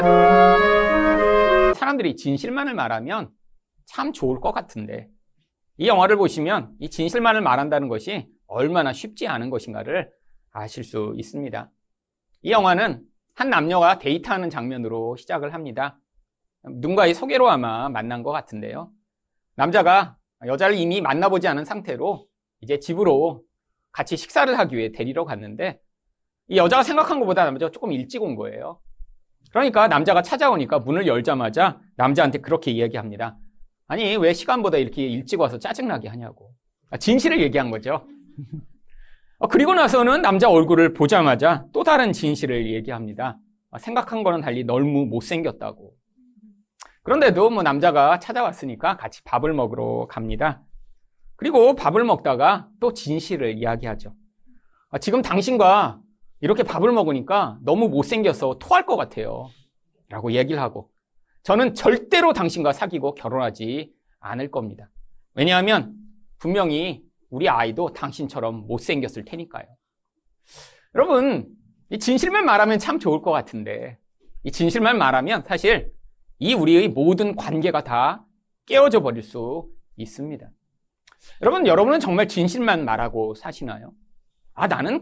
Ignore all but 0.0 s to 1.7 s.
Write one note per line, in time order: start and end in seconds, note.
0.00 0.28 F3
0.00 0.88 G#4
0.00 1.17 C#5
0.00 0.58 F5
0.28 0.57 F#3
0.58 1.73 G#3
0.58 1.73 D#5
0.88 1.17 D#4
1.17 1.46 G#4
1.17 1.73 C5
1.46 1.73 F#4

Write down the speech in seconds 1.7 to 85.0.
사람들이 진실만을 말하면 참 좋을 것 같은데 이 영화를 보시면 이 진실만을 말한다는 것이 얼마나 쉽지 않은 것인가를 아실 수 있습니다. 이 영화는 한 남녀가 데이트하는 장면으로 시작을 합니다. 누군가의 소개로 아마 만난 것 같은데요. 남자가 여자를 이미 만나보지 않은 상태로 이제 집으로 같이 식사를 하기 위해 데리러 갔는데 이 여자가 생각한 것보다 남자가 조금 일찍 온 거예요. 그러니까 남자가 찾아오니까 문을 열자마자 남자한테 그렇게 이야기합니다. 아니 왜 시간보다 이렇게 일찍 와서 짜증나게 하냐고. 아, 진실을 얘기한 거죠. 아, 그리고 나서는 남자 얼굴을 보자마자 또 다른 진실을 얘기합니다. 아, 생각한 거는 달리 너무 못생겼다고. 그런데도 뭐 남자가 찾아왔으니까 같이 밥을 먹으러 갑니다. 그리고 밥을 먹다가 또 진실을 이야기하죠. 아, 지금 당신과 이렇게 밥을 먹으니까 너무 못생겨서 토할 것 같아요. 라고 얘기를 하고 저는 절대로 당신과 사귀고 결혼하지 않을 겁니다. 왜냐하면 분명히 우리 아이도 당신처럼 못생겼을 테니까요. 여러분, 이 진실만 말하면 참 좋을 것 같은데 이 진실만 말하면 사실 이 우리의 모든 관계가 다 깨어져 버릴 수 있습니다. 여러분, 여러분은 정말 진실만 말하고 사시나요? 아, 나는